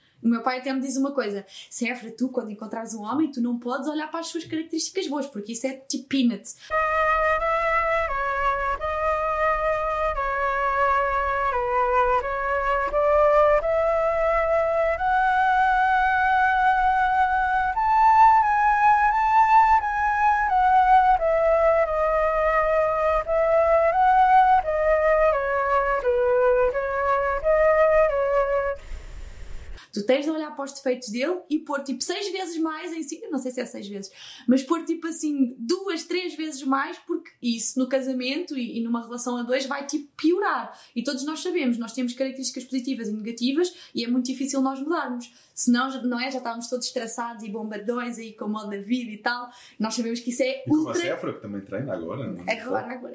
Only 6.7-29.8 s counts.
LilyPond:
\new Staff \with { instrumentName = "flute" } { \time 4/4 \tempo 4 = 87 dis''4 e''4 cis''4 dis''4~ | dis''4 cis''2 b'4 | cis''4 d''4 e''2 | fis''1 |
a''4 gis''4 a''4 gis''4 | fis''4 e''4 dis''2 | e''4 fis''4 dis''4 cis''4 | b'4 cis''4 dis''4 cis''4 | }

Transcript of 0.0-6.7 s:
O meu pai até me diz uma coisa: Sefra, tu, quando encontrares um homem, tu não podes olhar para as suas características boas, porque isso é tipo peanuts.